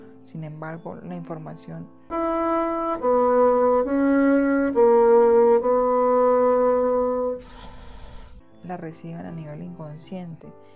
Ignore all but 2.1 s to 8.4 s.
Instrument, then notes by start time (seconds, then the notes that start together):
bassoon
2.10 E4
3.00 B3
3.84 C#4
4.74 A#3
5.61 B3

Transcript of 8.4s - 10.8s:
la reciben a nivel inconsciente